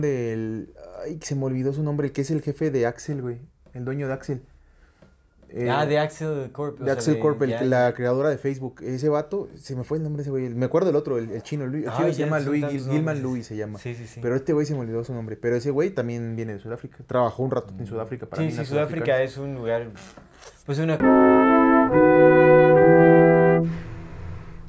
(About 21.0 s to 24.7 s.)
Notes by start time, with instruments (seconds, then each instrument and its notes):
21.00 tuba C4, trombone D#4, horn F#4, trumpet A4
21.44 horn E4, trombone E4
21.87 tuba D#3, trombone B3, horn F#4
21.93 trumpet B4
22.75 tuba E3, horn E4, trumpet G4